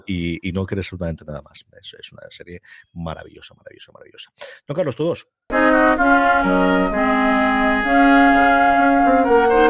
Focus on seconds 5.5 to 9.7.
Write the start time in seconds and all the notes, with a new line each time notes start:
5.50 C4 D#4 G#4 D#5
5.72 F#4
5.97 C#4 F4 F5
6.42 F#3 A#4 D#5
6.90 G#3 C4 G#4
7.83 C#4 F5
8.33 C#3
8.77 C#4
9.05 C4
9.23 A#3 A#4 F#5
9.49 D#4 C5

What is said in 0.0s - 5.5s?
Y, y, no quieren absolutamente nada más. Es, es, una serie maravillosa, maravillosa, maravillosa. No, Carlos, todos.